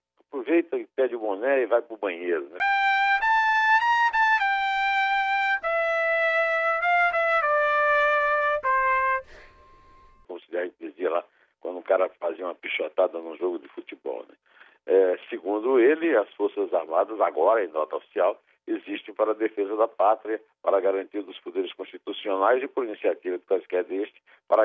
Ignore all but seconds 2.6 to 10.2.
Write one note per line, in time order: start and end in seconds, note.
2.60 3.20 G5
3.21 3.80 A5
3.80 4.10 A#5
4.12 4.39 A5
4.39 5.59 G5
5.62 6.81 E5
6.81 7.11 F5
7.12 7.42 E5
7.42 8.62 D5
8.63 9.23 C5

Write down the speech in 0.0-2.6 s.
Aproveita e pede o boné e vai para o banheiro, né?